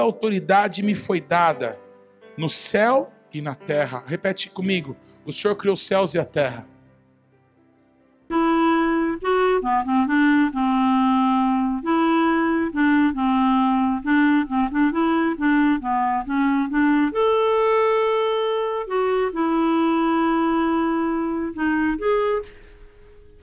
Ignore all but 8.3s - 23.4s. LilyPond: \new Staff \with { instrumentName = "clarinet" } { \time 4/4 \tempo 4 = 136 e'2 fis'4 b8 c'8 | d'4 c'2. | e'2 d'4 c'4~ | c'4 d'4 c'8 d'8 e'4 |
d'4 b4 cis'4 d'4 | a'1 | fis'4 e'2.~ | e'2 dis'4 gis'4 | }